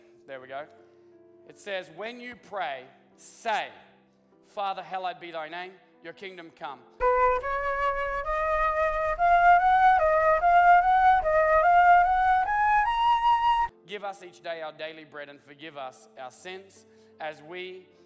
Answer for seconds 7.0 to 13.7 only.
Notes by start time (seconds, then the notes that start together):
7.00 B4
7.42 C#5
8.23 D#5
9.17 F5
9.58 F#5
9.99 D#5
10.40 F5
10.81 F#5
11.22 D#5
11.62 F5
12.03 F#5
12.45 G#5
12.84 A#5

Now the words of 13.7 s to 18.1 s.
Give us each day our daily bread and forgive us our sins as we